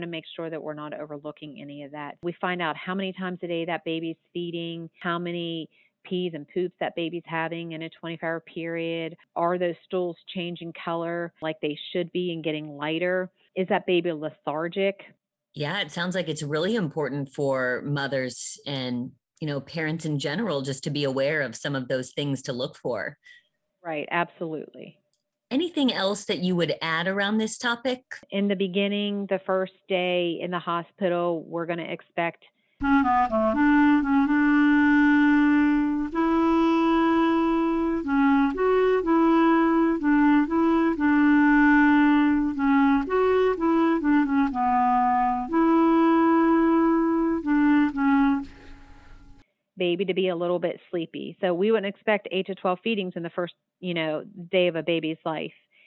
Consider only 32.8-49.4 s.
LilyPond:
\new Staff \with { instrumentName = "clarinet" } { \time 4/4 \tempo 4 = 123 cis'8 b8 a8 d'4 cis'8 d'4~ | d'2~ d'8. e'4~ e'16~ | e'2~ e'8. cis'4 fis'16~ | fis'8. e'2 d'4 e'16~ |
e'8. d'2.~ d'16 | cis'4 fis'4 e'4 d'8 cis'8 | b2 e'2~ | e'2 d'4 cis'4 | }